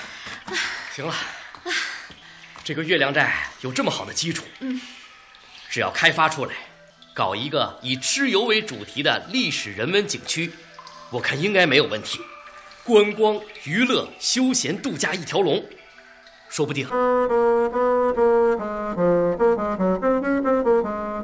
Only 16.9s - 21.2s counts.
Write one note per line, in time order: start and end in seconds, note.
16.90 17.28 B3
17.28 17.69 A#3
17.72 18.13 B3
18.15 18.57 A#3
18.58 18.95 G#3
18.95 19.36 F3
19.38 19.56 A#3
19.56 19.77 G#3
19.78 19.98 F#3
20.01 20.21 C4
20.21 20.41 C#4
20.43 20.64 C4
20.64 20.83 A#3
20.83 21.24 G#3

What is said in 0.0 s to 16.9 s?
行了，这个月亮寨有这么好的基础，嗯，只要开发出来。搞一个以蚩尤为主题的历史人文景区，我看应该没有问题。观光、娱乐、休闲、度假一条龙，说不定